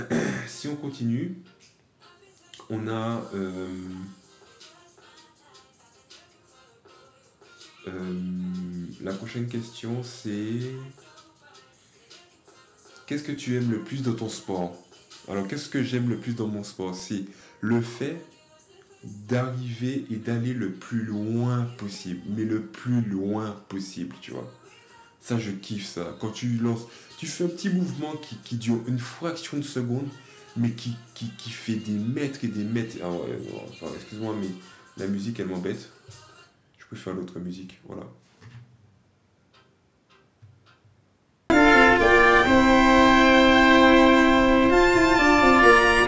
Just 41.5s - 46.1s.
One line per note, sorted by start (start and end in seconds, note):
41.50 41.73 D4
41.50 42.45 F4
41.50 41.99 A4
41.50 41.95 F5
41.73 41.96 C4
41.99 42.45 A#3
41.99 42.45 D5
41.99 44.71 G5
42.45 44.71 C4
42.45 44.70 E4
42.45 45.18 C5
44.70 46.06 F4
44.70 44.94 F4
44.70 45.61 A5
44.94 45.17 E4
45.18 45.41 D4
45.18 46.07 D5
45.41 45.62 C4
45.61 46.07 A#3
45.61 46.07 A#5